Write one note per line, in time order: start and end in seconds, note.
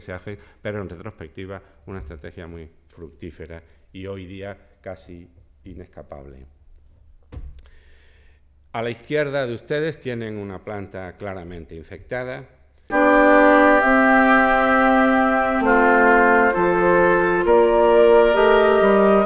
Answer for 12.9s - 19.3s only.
12.90 13.82 B3
12.90 13.81 D4
12.90 15.63 G4
12.90 13.80 D5
13.80 16.52 C4
13.80 15.60 C4
13.80 15.62 E5
15.60 16.51 A3
15.60 16.53 F4
15.60 17.45 C5
16.52 17.44 F3
16.52 18.33 F4
16.52 17.44 A4
17.44 18.35 A#3
17.44 19.25 A#4
17.44 18.35 D5
18.33 18.80 A3
18.33 19.24 G4
18.33 19.25 D#5
18.80 19.25 G3